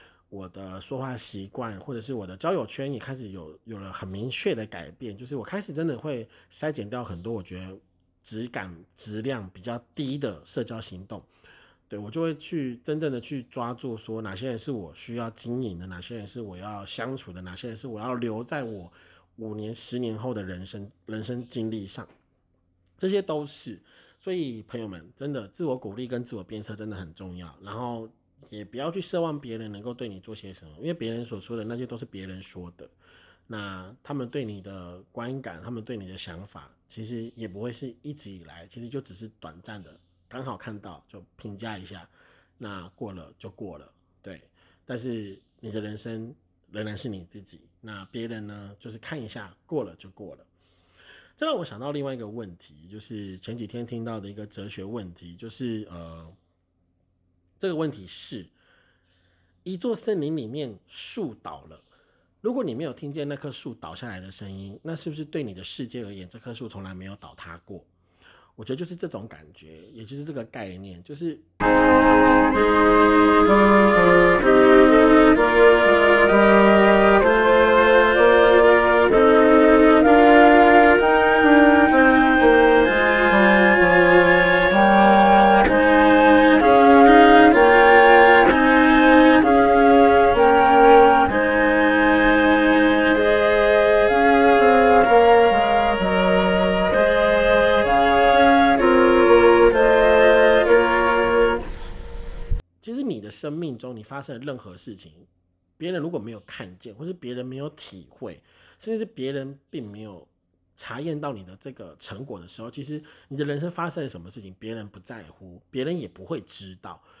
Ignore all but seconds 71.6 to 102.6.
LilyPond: <<
  \new Staff \with { instrumentName = "flute" } { \time 4/4 \tempo 4 = 64 gis'4 c''4 d''4 dis''4 | d''4 dis''4 c''4 d''4 | dis''4 f''4 g''2 | gis''2 g''4 gis''4 |
f''4 g''4 gis''4 f''4 | g''4 gis''2 dis''4 | f''2 dis''2 | f''4 cis''4 dis''4 cis''4 | }
  \new Staff \with { instrumentName = "clarinet" } { \time 4/4 dis'4 gis'2 g'8 a'8 | ais'2 c''4. ais'8 | a'4 ais'2 c''4~ | c''4 cis''2 c''4 |
gis'4 cis''4 c''4 gis'4 | ais'4 c''2. | cis''2. c''4 | cis''4 f'4 c''4 ais'4 | }
  \new Staff \with { instrumentName = "cello" } { \time 4/4 c'4 dis'4 f'4 dis'4 | f'4 g'4 f'2 | dis'4 f'4 dis'2 | f'2 ais4 dis'4 |
cis'8 dis'8 f'4 dis'4 cis'4~ | cis'4 dis'2 gis'4~ | gis'4 ais'2 gis'4~ | gis'4 ais'4 f'2 | }
  \new Staff \with { instrumentName = "bassoon" } { \time 4/4 gis,4 gis4 g8 f8 c'4 | ais8 gis8 g4 a4 ais4 | c'4 d'4 dis'8 d'8 c'8 ais8 | gis8 g8 f4 g4 gis4 |
cis'4 ais4 c'4 cis'4 | ais4 gis2. | cis'8 c'8 ais8 gis8 fis4 gis4 | cis8 cis'8 c'8 ais8 a4 ais4 | }
>>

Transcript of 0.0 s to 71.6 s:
我的说话习惯或者是我的交友圈也开始有有了很明确的改变，就是我开始真的会筛减掉很多我觉得质感质量比较低的社交行动。”对我就会去真正的去抓住，说哪些人是我需要经营的，哪些人是我要相处的，哪些人是我要留在我五年、十年后的人生人生经历上，这些都是。所以朋友们，真的自我鼓励跟自我鞭策真的很重要。然后也不要去奢望别人能够对你做些什么，因为别人所说的那些都是别人说的。那他们对你的观感，他们对你的想法，其实也不会是一直以来，其实就只是短暂的。刚好看到就评价一下，那过了就过了，对。但是你的人生仍然是你自己，那别人呢，就是看一下过了就过了。这让我想到另外一个问题，就是前几天听到的一个哲学问题，就是呃，这个问题是：一座森林里面树倒了，如果你没有听见那棵树倒下来的声音，那是不是对你的世界而言，这棵树从来没有倒塌过？我觉得就是这种感觉，也就是这个概念，就是